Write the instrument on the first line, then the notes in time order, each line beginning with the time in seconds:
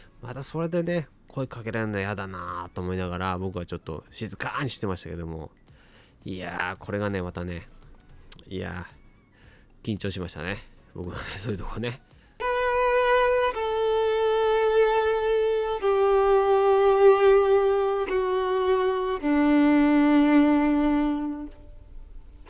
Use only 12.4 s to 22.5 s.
violin
12.40 B4
13.54 A4
15.80 G4
18.09 F#4
19.20 D4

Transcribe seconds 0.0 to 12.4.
またそれでね声かけられるの嫌だなと思いながら僕はちょっと静かにしてましたけども。いやーこれがねまたねいや緊張しましたね。僕はねそういうとこね。